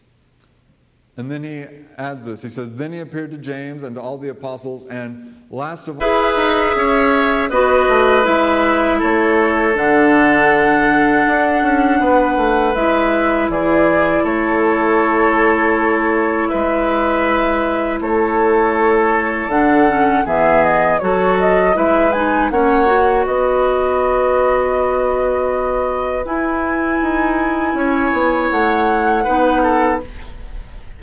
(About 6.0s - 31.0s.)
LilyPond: <<
  \new Staff \with { instrumentName = "flute" } { \time 4/4 \tempo 4 = 80 e''2 dis''4 e''4 | cis''4 fis''2.~ | fis''4 e''4 d''4 cis''4~ | cis''2 e''2 |
cis''2 fis''4 e''8 dis''8 | cis''8 dis''8 e''8 gis''8 fis''4 dis''4~ | dis''2. gis''4~ | gis''2 fis''2 | }
  \new Staff \with { instrumentName = "oboe" } { \time 4/4 b'4 cis''4 b'2 | a'1 | b'2 gis'4 a'4~ | a'2 b'2 |
a'2. gis'4 | a'4 b'4 cis''4 b'4~ | b'1~ | b'4 cis''2 b'8 a'8 | }
  \new Staff \with { instrumentName = "clarinet" } { \time 4/4 gis'2 fis'4 e'4~ | e'4 d'2.~ | d'4 e'2.~ | e'1~ |
e'2 d'8 cis'8 b4 | fis'4 e'8 dis'8 cis'8 fis'4.~ | fis'2. e'4~ | e'2. dis'4 | }
  \new Staff \with { instrumentName = "bassoon" } { \time 4/4 e'8 dis'8 cis'4 b8 a8 gis4 | a4 d2 d'8 cis'8 | b8 a8 gis4 e4 a4~ | a2 gis2 |
a2 d4 e4 | fis4 gis4 ais4 b4~ | b2. e'4 | dis'4 cis'8 b8 a4 b4 | }
>>